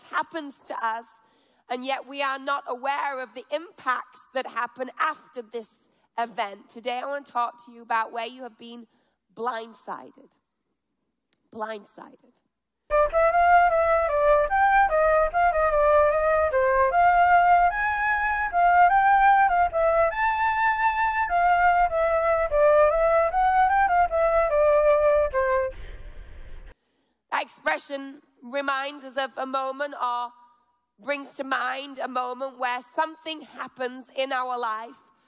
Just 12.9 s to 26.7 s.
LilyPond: \new Staff \with { instrumentName = "flute" } { \time 4/4 \tempo 4 = 150 d''8 e''8 f''4 e''4 d''4 | g''4 dis''4 f''8 dis''8 d''4 | dis''4 c''4 f''2 | gis''2 f''4 g''4~ |
g''8 f''8 e''4 a''2~ | a''4 f''4. e''4. | d''4 e''4 fis''4 g''8 f''8 | e''4 d''2 c''4 | }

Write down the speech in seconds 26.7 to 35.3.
That expression reminds us of a moment or brings to mind a moment where something happens in our life